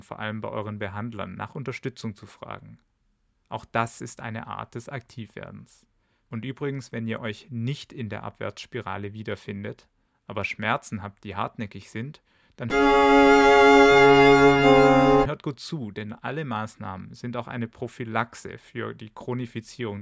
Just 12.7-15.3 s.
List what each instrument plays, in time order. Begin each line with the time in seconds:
12.70 cello C#4, saxophone C#4, violin G#4 F5
13.90 cello C#3
14.58 saxophone C4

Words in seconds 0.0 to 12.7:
vor allem bei euren Behandlern nach Unterstützung zu fragen. Auch das ist eine Art des Aktivwerdens. Und übrigens, wenn ihr euch nicht in der Abwärtsspirale wiederfindet, aber Schmerzen habt, die hartnäckig sind, dann